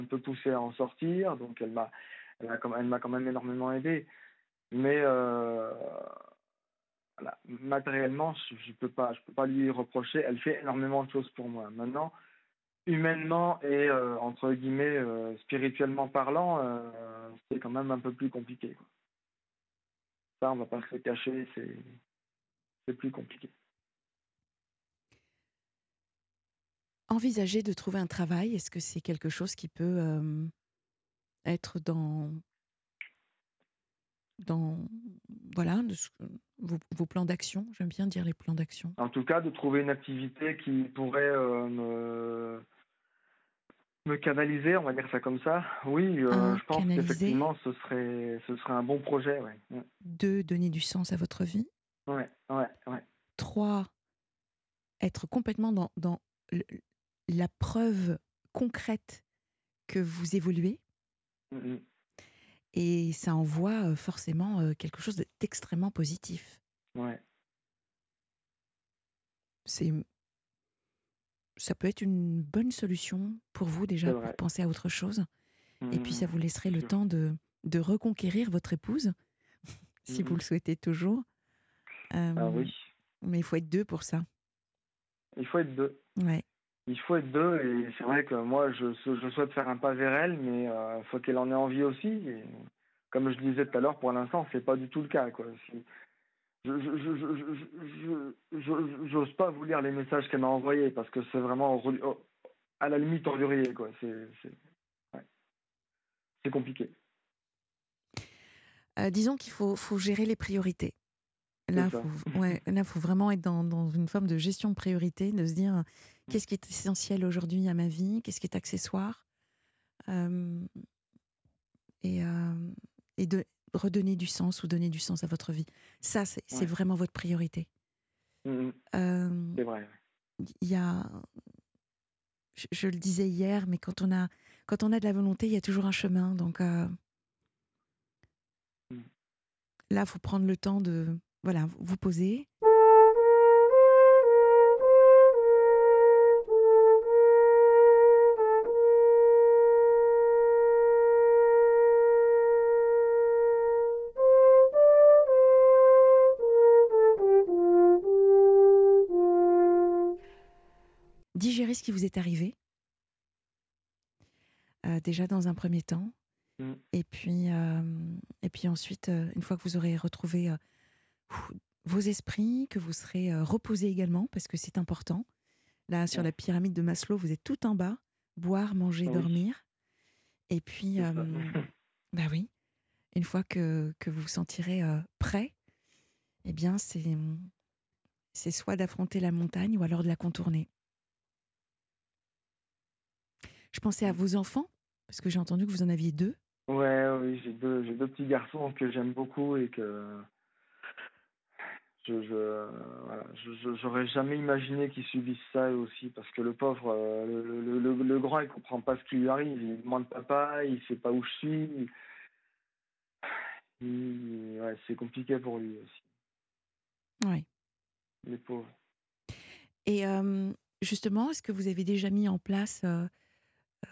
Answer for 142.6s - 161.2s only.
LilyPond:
\new Staff \with { instrumentName = "horn" } { \time 4/4 \tempo 4 = 109 a'4 ais'4 c''4 ais'4 | c''4 ais'2 a'4 | ais'2~ ais'8 a'8 ais'4~ | ais'1~ |
ais'1~ | ais'4 c''4 d''4 c''4~ | c''4 ais'4 a'8 g'8 f'4 | g'2 f'2 | }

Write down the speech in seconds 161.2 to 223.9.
digérer ce qui vous est arrivé. Euh, déjà dans un premier temps. Mm. Et, puis, euh, et puis ensuite, euh, une fois que vous aurez retrouvé vos esprits, que vous serez reposé également, parce que c'est important. Là, sur la pyramide de Maslow, vous êtes tout en bas, boire, manger, dormir. Et puis, bah oui, une fois que, que vous vous sentirez prêt, eh bien, c'est c'est soit d'affronter la montagne ou alors de la contourner. Je pensais à vos enfants, parce que j'ai entendu que vous en aviez deux. Ouais, oui, j'ai deux, deux petits garçons que j'aime beaucoup et que je, je j'aurais jamais imaginé qu'ils subissent ça aussi, parce que le pauvre, euh, le, le, le, grand, il comprend pas ce qui lui arrive, il demande papa, il sait pas où je suis. ouais, c'est compliqué pour lui aussi. Oui les pauvres. Et justement, est-ce que vous avez déjà mis en place